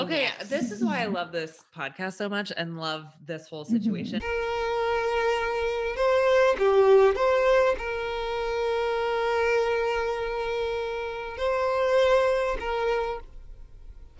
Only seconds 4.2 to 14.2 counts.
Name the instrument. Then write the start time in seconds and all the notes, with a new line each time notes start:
violin
4.20 A#4
5.96 C5
6.58 G4
7.15 C5
7.78 A#4
11.37 C5
12.59 A#4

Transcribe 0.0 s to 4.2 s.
Okay, this is why I love this podcast so much and love this whole situation